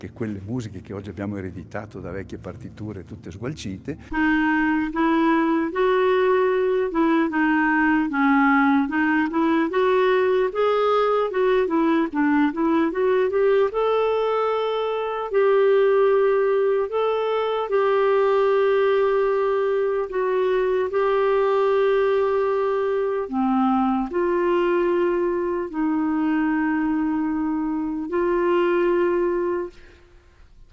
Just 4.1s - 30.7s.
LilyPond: \new Staff \with { instrumentName = "clarinet" } { \time 4/4 \tempo 4 = 75 dis'4 e'4 fis'4. e'8 | dis'4 cis'4 dis'8 e'8 fis'4 | gis'4 fis'8 e'8 d'8 e'8 fis'8 g'8 | a'2 g'2 |
a'4 g'2. | fis'4 g'2. | c'4 f'2 dis'4~ | dis'2 f'2 | }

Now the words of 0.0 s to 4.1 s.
che quelle musiche che oggi abbiamo ereditato da vecchie partiture tutte sgualcite